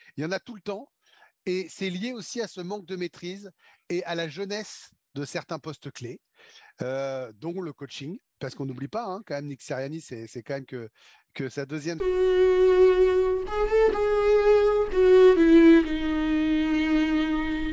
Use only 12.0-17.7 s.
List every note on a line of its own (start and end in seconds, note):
12.00 13.43 F#4
13.47 13.68 G#4
13.68 13.92 A4
13.93 14.88 G#4
14.92 15.36 F#4
15.36 15.84 E4
15.84 17.73 D#4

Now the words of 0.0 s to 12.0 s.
Il y en a tout le temps. Et c'est lié aussi à ce manque de maîtrise et à la jeunesse de certains postes clés, euh, dont le coaching. Parce qu'on n'oublie pas, hein, quand même, Nick Sirianni, c'est quand même que, sa deuxième